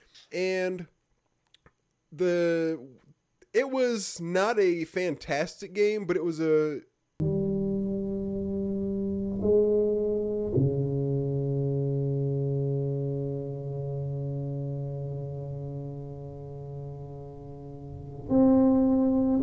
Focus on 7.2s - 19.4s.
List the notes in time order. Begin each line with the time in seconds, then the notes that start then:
7.20 G3
9.41 G#3
10.56 C#3
18.29 C4